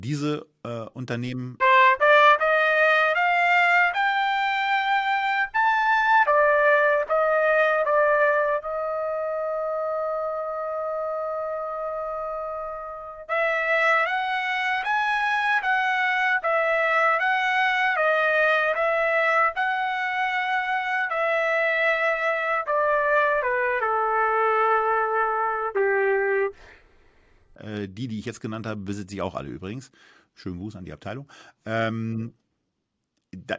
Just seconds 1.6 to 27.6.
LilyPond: \new Staff \with { instrumentName = "trumpet" } { \time 4/4 \tempo 4 = 77 c''8 d''8 dis''4 f''4 g''4~ | g''4 a''4 d''4 dis''4 | d''4 dis''2.~ | dis''2. e''4 |
fis''4 gis''4 fis''4 e''4 | fis''4 dis''4 e''4 fis''4~ | fis''4 e''2 d''4 | b'8 a'2~ a'8 g'4 | }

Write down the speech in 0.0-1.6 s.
diese äh, Unternehmen,